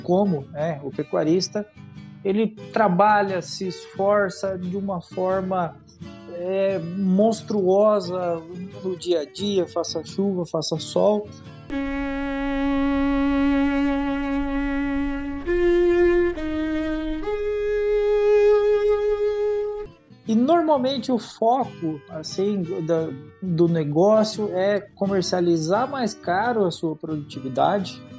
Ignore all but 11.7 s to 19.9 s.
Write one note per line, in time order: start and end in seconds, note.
11.70 15.45 C#4
15.45 16.34 F4
16.35 17.22 D#4
17.22 19.86 G#4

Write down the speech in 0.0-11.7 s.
como né, o pecuarista, ele trabalha, se esforça de uma forma é, monstruosa no dia a dia, faça chuva, faça sol.